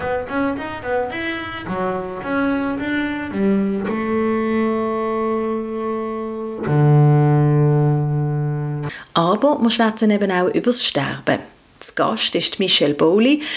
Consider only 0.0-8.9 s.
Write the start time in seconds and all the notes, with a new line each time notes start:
0.00 B3
0.29 C#4
0.57 D#4
0.82 B3
1.10 E4
1.66 F#3
2.22 C#4
2.79 D4
3.31 G3
3.87 A3
6.66 D3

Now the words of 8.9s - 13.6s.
Aber wir schwätzen eben auch über das Sterben. Das Gast ist Michelle Bowley.